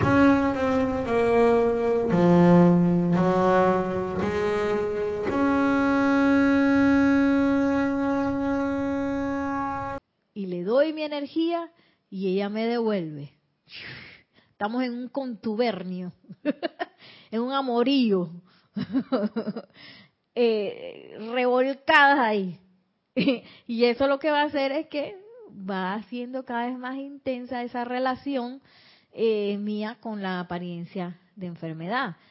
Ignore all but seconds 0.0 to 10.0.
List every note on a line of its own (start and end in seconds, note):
0.02 0.54 C#4
0.54 1.06 C4
1.06 2.11 A#3
2.11 3.16 F3
3.16 4.21 F#3
4.21 5.26 G#3
5.29 9.98 C#4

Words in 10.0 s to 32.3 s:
y le doy mi energía y ella me devuelve. Estamos en un contubernio, en un amorío, eh, revolcadas ahí. y eso lo que va a hacer es que va haciendo cada vez más intensa esa relación eh, mía con la apariencia de enfermedad.